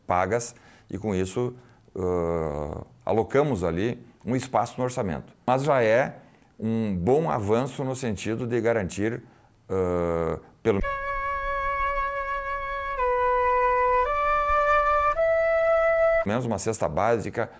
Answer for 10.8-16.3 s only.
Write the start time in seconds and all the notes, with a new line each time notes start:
10.82 C#5
12.97 B4
14.05 D5
15.15 E5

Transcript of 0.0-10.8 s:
pagas, e com isso uh, alocamos ali um espaço no orçamento. Mas já é um bom avanço no sentido de garantir pelo